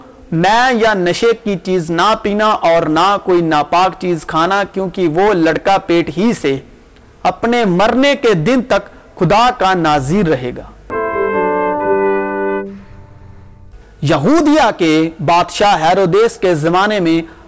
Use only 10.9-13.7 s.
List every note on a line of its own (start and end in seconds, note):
10.90 11.13 A3
10.90 11.32 E4
10.90 11.77 A4
10.90 11.78 C5
11.13 11.34 G3
11.32 11.78 F#3
11.32 12.65 D4
11.77 12.66 G4
11.77 12.67 B4
11.83 12.72 G3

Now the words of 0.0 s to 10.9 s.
میں یا نشے کی چیز نہ پینا اور نہ کوئی ناپاک چیز کھانا کیونکہ وہ لڑکا پیٹ ہی سے اپنے مرنے کے دن تک خدا کا ناظر رہے گا۔